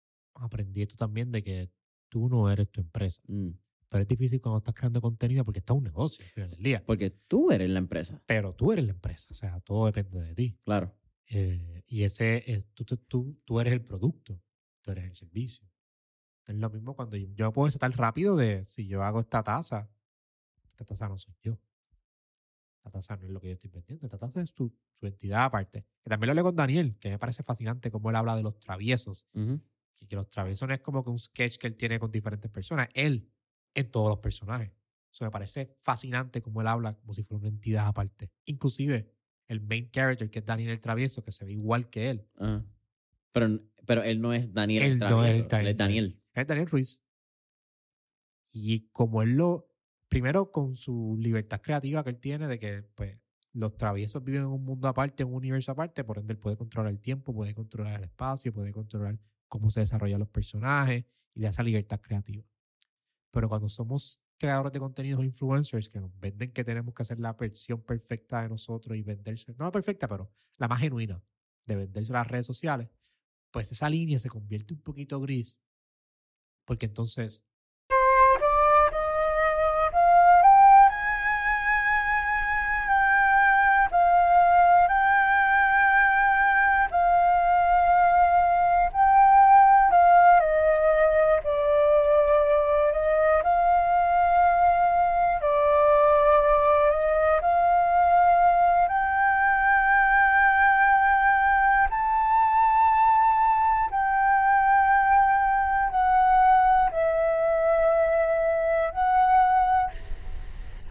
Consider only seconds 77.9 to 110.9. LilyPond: \new Staff \with { instrumentName = "flute" } { \time 4/4 \tempo 4 = 60 c''8 d''8 dis''4 f''8 g''8 gis''4~ | gis''4 g''4 f''4 g''4~ | g''4 f''2 g''4 | f''8 dis''4 d''4. dis''8 f''8~ |
f''4. d''4. dis''8 f''8~ | f''4 g''2. | a''2 g''2 | fis''4 e''2 fis''4 | }